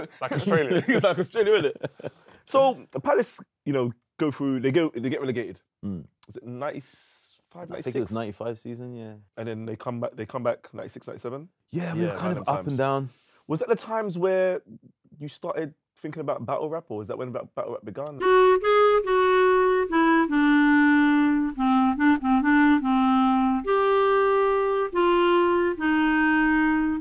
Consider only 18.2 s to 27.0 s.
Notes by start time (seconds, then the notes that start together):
18.20 F#4
18.61 G#4
19.03 F#4
19.88 E4
20.28 D4
21.55 C4
21.96 D4
22.20 C4
22.41 D4
22.80 C4
23.64 G4
24.92 F4
25.77 D#4